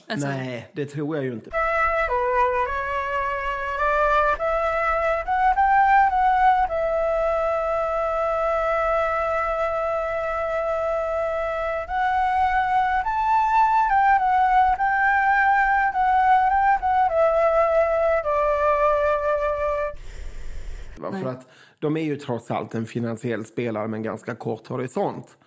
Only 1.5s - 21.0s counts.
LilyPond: \new Staff \with { instrumentName = "flute" } { \time 4/4 \tempo 4 = 104 e''4 b'4 cis''2 | d''4 e''4. fis''8 g''4 | fis''4 e''2.~ | e''1~ |
e''2 fis''2 | a''4. g''8 fis''4 g''4~ | g''4 fis''4 g''8 fis''8 e''4~ | e''4 d''2. | }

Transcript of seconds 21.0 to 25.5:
Va? För att de är ju trots allt en finansiell spelare med en ganska kort horisont.